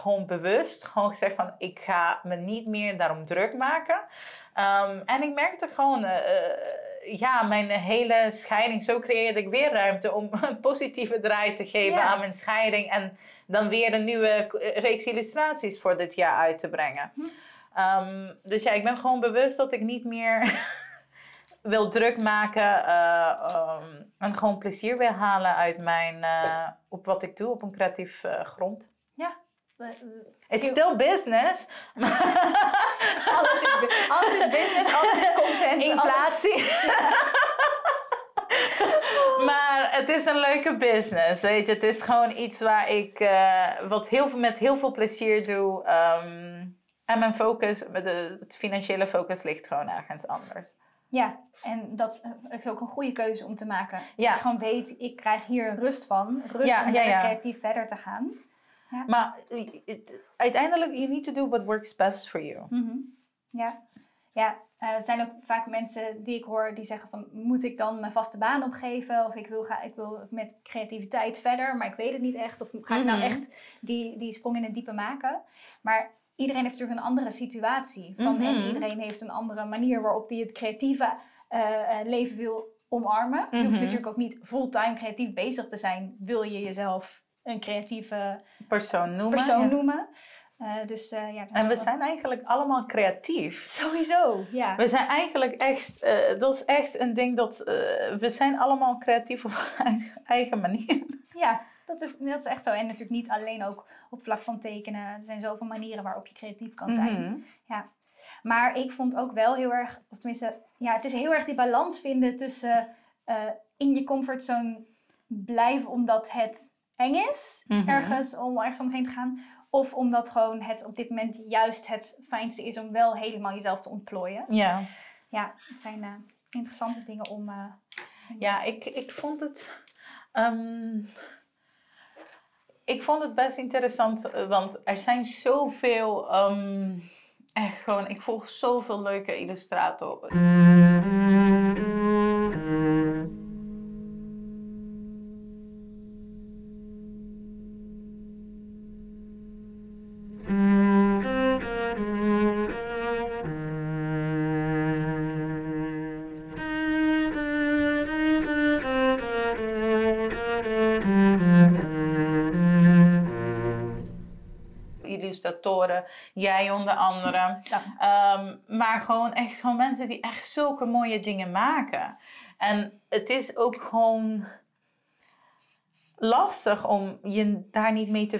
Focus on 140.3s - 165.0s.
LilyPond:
\new Staff \with { instrumentName = "cello" } { \time 4/4 \tempo 4 = 81 f4 g4 gis4 dis4 | gis1~ | gis1~ | gis4.~ gis16 g4 c'8 ais8 gis16~ |
gis8. ais4 dis2~ dis16~ | dis2 dis'4 d'4 | dis'8 d'8 c'8 ais8 a4 ais8 a8 | g8 f8 dis4 f4 ais,4 | }